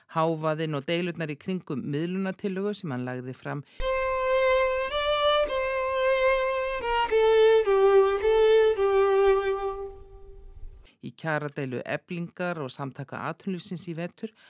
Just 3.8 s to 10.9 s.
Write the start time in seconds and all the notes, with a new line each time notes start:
3.80 C5
4.90 D5
5.48 C5
6.81 A#4
7.10 A4
7.65 G4
8.21 A4
8.76 G4